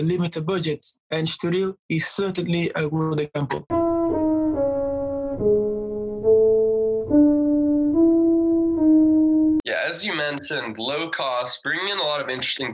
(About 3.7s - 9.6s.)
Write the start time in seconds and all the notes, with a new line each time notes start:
3.70 E4
4.12 D#4
4.54 C#4
5.38 G#3
6.22 A3
7.10 D4
7.93 E4
8.77 D#4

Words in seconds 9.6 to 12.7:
Yeah, as you mentioned, low cost, bringing in a lot of interesting